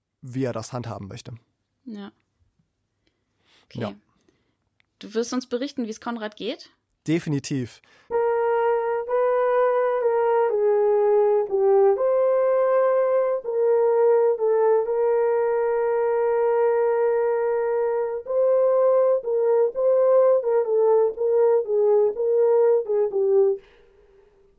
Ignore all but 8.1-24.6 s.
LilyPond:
\new Staff \with { instrumentName = "horn" } { \time 4/4 \tempo 4 = 124 ais'2 b'2 | ais'4 gis'2 g'4 | c''2. ais'4~ | ais'4 a'4 ais'2~ |
ais'1~ | ais'4 c''2 ais'4 | c''4. ais'8 a'4 ais'4 | gis'4 ais'4. gis'8 g'4 | }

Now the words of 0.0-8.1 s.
wie er das handhaben möchte. ja. Okay. Ja. Du wirst uns berichten, wie es Konrad geht? Definitiv.